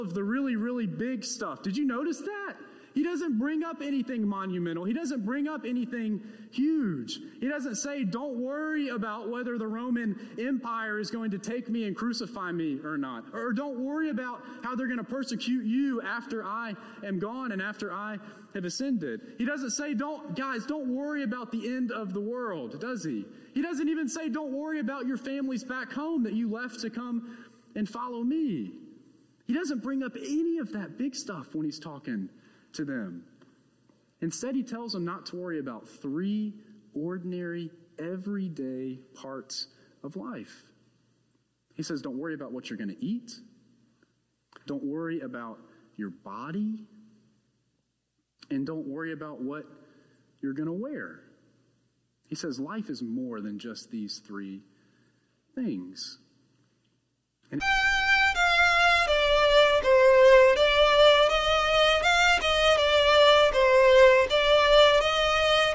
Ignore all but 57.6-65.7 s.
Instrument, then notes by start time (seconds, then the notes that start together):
violin
57.60 G5
58.34 F5
59.07 D5
59.83 C5
60.56 D5
61.29 D#5
62.02 F5
62.41 D#5
62.77 D5
63.53 C5
64.29 D5
65.00 D#5